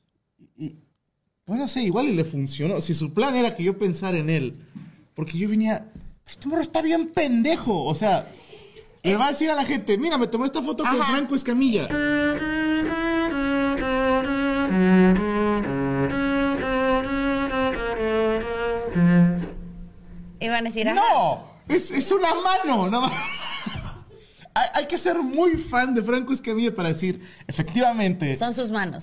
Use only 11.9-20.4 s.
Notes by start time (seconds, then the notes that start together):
11.90 D4
12.38 D#4
12.88 E4
13.30 C#4
13.80 C4
14.24 C#4
14.69 F#3
15.17 G#3
15.65 C#3
16.10 C#4
16.61 C4
17.04 C#4
17.50 C4
17.75 A#3
17.96 A3
18.41 A#3
18.94 F3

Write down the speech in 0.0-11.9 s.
Y, bueno, no sé, igual y le funcionó. Si su plan era que yo pensara en él. Porque yo venía, este morro está bien pendejo. O sea, le va a decir a la gente, mira, me tomé esta foto con. Franco Escamilla.